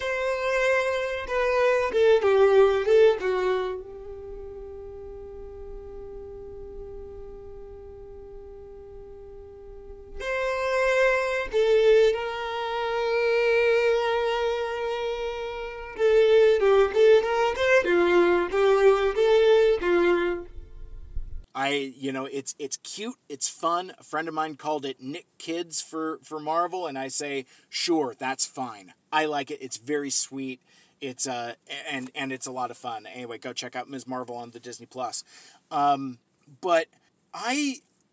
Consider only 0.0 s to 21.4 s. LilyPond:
\new Staff \with { instrumentName = "violin" } { \time 4/4 \tempo 4 = 94 c''2 b'4 a'8 g'8~ | g'8 a'8 fis'4 g'2~ | g'1~ | g'1 |
c''2 a'4 ais'4~ | ais'1~ | ais'4 a'4 g'8 a'8 ais'8 c''8 | f'4 g'4 a'4 f'4 | }